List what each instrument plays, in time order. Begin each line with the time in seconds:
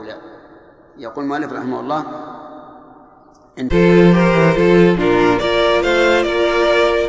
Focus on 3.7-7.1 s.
3.70 cello F3, viola F4, violin A4 C5
4.12 viola G4, violin A#4
4.34 cello E3
4.54 cello F3, viola F4, violin A4
4.96 cello A#2, viola D4, violin F4 A#4
5.39 cello A#3, viola F4, violin A#4 D5
5.82 cello A3, violin C5 F5
6.22 cello A#3, violin A#4 D5